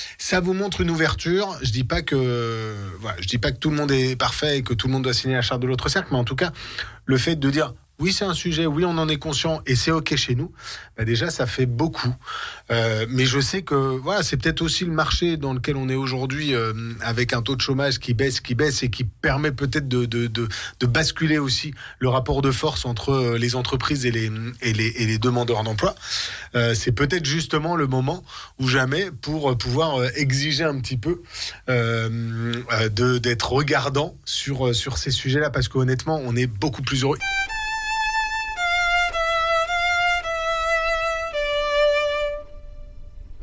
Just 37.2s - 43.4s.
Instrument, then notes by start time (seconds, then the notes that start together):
violin
37.20 G5
37.48 A5
38.56 F5
39.13 E5
39.67 F5
40.23 E5
41.32 D5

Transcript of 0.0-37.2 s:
ça vous montre une ouverture. Je dis pas que, je dis pas que tout le monde est parfait et que tout le monde doit signer la charte de l'autre cercle, mais en tout cas, le fait de dire oui c'est un sujet, oui on en est conscient et c'est ok chez nous, bah déjà ça fait beaucoup. Euh, mais je sais que voilà c'est peut-être aussi le marché dans lequel on est aujourd'hui euh, avec un taux de chômage qui baisse, qui baisse et qui permet peut-être de, de, de, de basculer aussi le rapport de force entre euh, les entreprises et les, et les, et les demandeurs d'emploi. C'est peut-être justement le moment ou jamais pour pouvoir exiger un petit peu d'être regardant sur sur ces sujets-là parce qu'honnêtement on est beaucoup plus heureux.